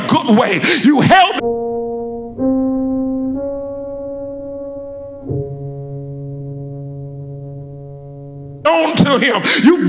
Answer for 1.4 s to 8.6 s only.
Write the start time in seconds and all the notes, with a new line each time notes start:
1.40 A#3
2.38 C4
3.34 C#4
5.29 C#3